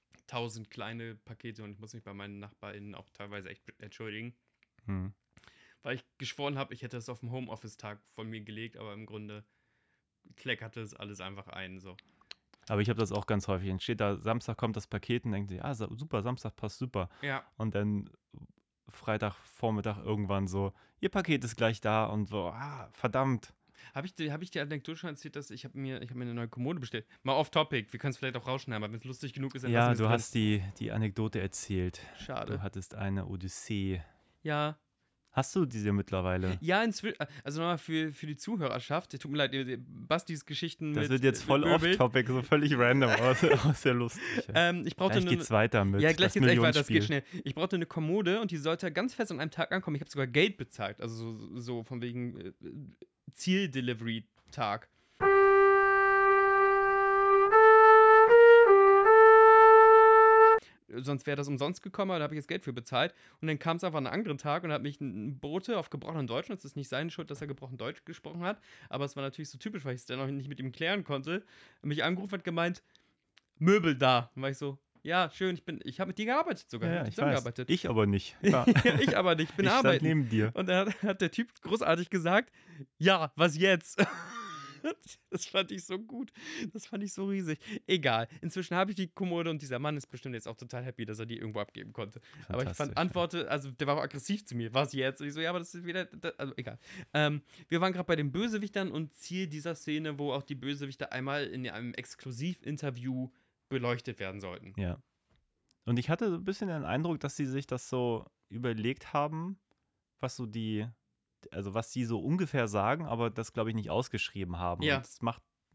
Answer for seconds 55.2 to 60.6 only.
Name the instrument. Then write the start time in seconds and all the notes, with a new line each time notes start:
trombone
55.21 G4
57.51 A4
58.28 A#4
58.66 G4
59.04 A4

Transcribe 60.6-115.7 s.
Sonst wäre das umsonst gekommen, da habe ich jetzt Geld für bezahlt. Und dann kam es einfach an einem anderen Tag und hat mich ein Bote auf gebrochenen Deutsch, und es ist nicht seine Schuld, dass er gebrochen Deutsch gesprochen hat, aber es war natürlich so typisch, weil ich es dann noch nicht mit ihm klären konnte, mich angerufen hat gemeint, Möbel da. Und war ich so, ja, schön, ich bin, ich habe mit dir gearbeitet sogar. Ja, ich, weiß. ich aber nicht. Ja. ich aber nicht, bin ich arbeiten. neben dir. Und dann hat, hat der Typ großartig gesagt, ja, was jetzt? Das fand ich so gut. Das fand ich so riesig. Egal. Inzwischen habe ich die Kommode und dieser Mann ist bestimmt jetzt auch total happy, dass er die irgendwo abgeben konnte. Aber ich fand Antworte, also der war auch aggressiv zu mir. Was jetzt? Und ich so, ja, aber das ist wieder, das, also egal. Ähm, wir waren gerade bei den Bösewichtern und Ziel dieser Szene, wo auch die Bösewichter einmal in einem Exklusivinterview beleuchtet werden sollten. Ja. Und ich hatte so ein bisschen den Eindruck, dass sie sich das so überlegt haben, was so die, also was sie so ungefähr sagen, aber das, glaube ich, nicht ausgeschrieben haben. Ja. Und das macht,